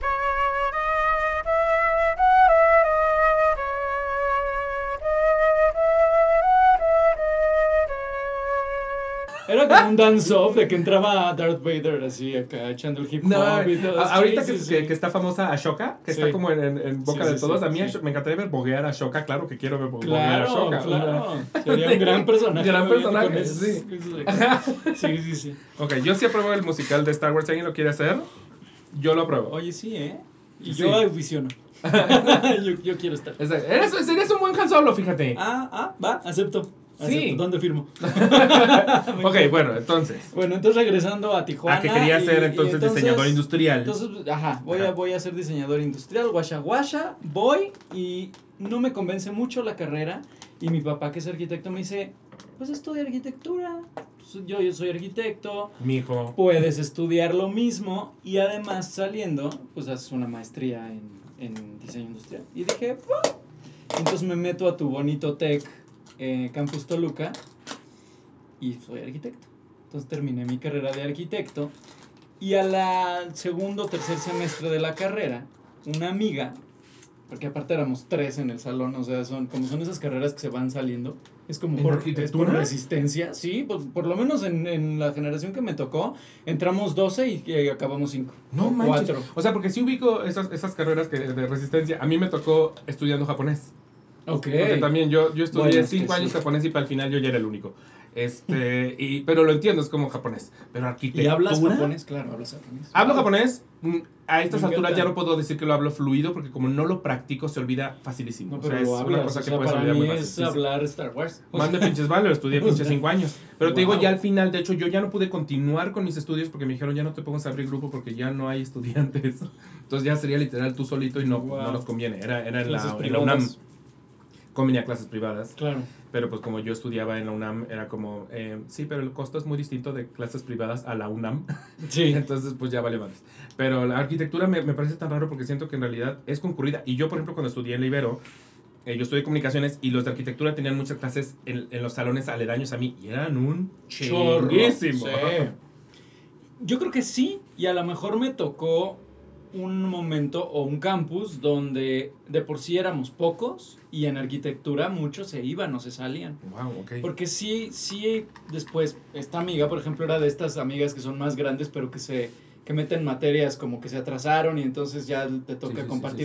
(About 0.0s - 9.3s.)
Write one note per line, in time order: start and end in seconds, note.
0.02 0.72 C#5
0.72 1.43 D#5
1.44 2.16 E5
2.16 2.48 F#5
2.48 2.83 E5
2.83 3.55 D#5
3.56 4.98 C#5
5.00 5.72 D#5
5.73 6.41 E5
6.41 6.77 F#5
6.79 7.14 E5
7.15 7.87 D#5
7.87 9.28 C#5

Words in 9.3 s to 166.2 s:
Era como un dance-off de que entraba Darth Vader así acá echando el hip hop No, y todo. a- ahorita sí, que, que- está famosa Ashoka, que está como en, en- boca de todos, a mí me encantaría ver boguear a Ashoka, claro que quiero ver bo- boguear a Claro, Ashoka. claro. Sería un gran personaje. Gran personaje, sí. Sí, sí, sí. Ok, yo sí apruebo el musical de Star Wars, si alguien lo quiere hacer, yo lo apruebo. Oye, sí, ¿eh? Y yo audiciono. yo, yo quiero estar. Es- Eres, eres un buen Han Solo, fíjate. Ah, ah, va, acepto. Sí. Acepto. ¿Dónde firmo? ok, bueno, entonces. Bueno, entonces regresando a Tijuana. A que quería ser y entonces, diseñador industrial. Entonces, ajá, voy, Ajá. A, voy a ser diseñador industrial, guasha guasha, voy y no me convence mucho la carrera. Y mi papá, que es arquitecto, me dice, pues estudia arquitectura. Pues, yo, yo soy arquitecto, Mijo. puedes estudiar lo mismo y además saliendo, pues haces una maestría en, en diseño industrial. Y dije, entonces me meto a tu bonito tech eh, Campus Toluca y soy arquitecto. Entonces terminé mi carrera de arquitecto y a la segundo o tercer semestre de la carrera, una amiga, porque aparte éramos tres en el salón, o sea, son como son esas carreras que se van saliendo, es como ¿En por, arquitectura? es por resistencia, sí, por, por lo menos en, en la generación que me tocó, entramos 12 y eh, acabamos 5. No manches. Cuatro. O sea, porque si ubico esas, esas carreras que, de resistencia, a mí me tocó estudiando japonés. Ok. Porque también yo, yo estudié Bueno, cinco años sí. japonés y para el final yo ya era el único. Este, y, pero lo entiendo, es como japonés. Pero arquitectura. ¿Y hablas japonés? Claro, hablas japonés. Hablo japonés. mm, A estas alturas ya no puedo decir que lo hablo fluido porque como no lo practico se olvida facilísimo. No, o sea, es lo una hablas, cosa o que sea, puedes para olvidar muy mí fácil. es hablar Star Wars. Mande pinches vale, lo estudié pinches cinco años. Pero te digo, ya al final, de hecho, yo ya no pude continuar con mis estudios porque me dijeron, ya no te pongas a abrir grupo porque ya no hay estudiantes. Entonces ya sería literal tú solito y no, Wow. no nos conviene. Era, era en, la, Clases en la UNAM. Convenía clases privadas. Claro. Pero pues como yo estudiaba en la UNAM, era como, eh, sí, pero el costo es muy distinto de clases privadas a la UNAM. Sí. Entonces, pues ya vale más. Pero la arquitectura me, me parece tan raro porque siento que en realidad es concurrida. Y yo, por ejemplo, cuando estudié en la Ibero, eh, yo estudié comunicaciones y los de arquitectura tenían muchas clases en, en los salones aledaños a mí y eran un chorrísimo. Sí. Yo creo que sí, y a lo mejor me tocó un momento o un campus donde de por sí éramos pocos y en arquitectura muchos se iban o se salían. Wow, ok. Porque sí, sí, después, esta amiga, por ejemplo, era de estas amigas que son más grandes, pero que se que meten materias como que se atrasaron y entonces ya te toca sí, compartir sí,